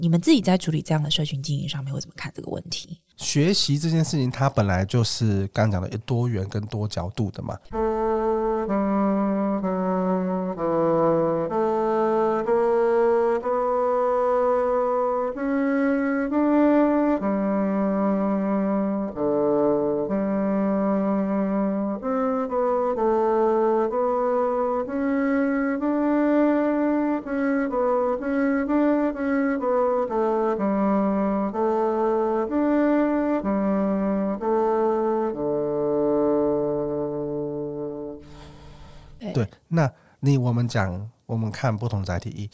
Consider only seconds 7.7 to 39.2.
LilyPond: \new Staff \with { instrumentName = "bassoon" } { \time 4/4 \tempo 4 = 63 a4 g4 fis4 e4 | a4 ais4 b2 | cis'4 d'4 g2 | d4 g2 c'8 b8 |
a4 b4 cis'4 d'4~ | d'8 cis'8 b8 cis'8 d'8 cis'8 b8 a8 | g4 a4 d'4 g4 | a4 d2. | }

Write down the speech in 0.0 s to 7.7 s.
你们自己在处理这样的社群经营上面会怎么看这个问题？学习这件事情，它本来就是刚讲的多元跟多角度的嘛。